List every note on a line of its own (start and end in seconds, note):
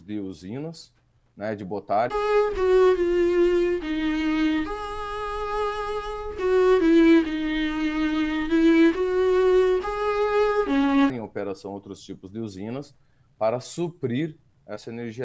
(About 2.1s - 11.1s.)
2.10 2.53 G#4
2.56 2.95 F#4
2.95 3.81 F4
3.81 4.65 D#4
4.65 6.37 G#4
6.39 6.80 F#4
6.80 7.23 E4
7.25 8.49 D#4
8.49 8.92 E4
8.94 9.79 F#4
9.83 10.66 G#4
10.66 11.09 C#4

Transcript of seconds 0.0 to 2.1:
de usinas, né, de botar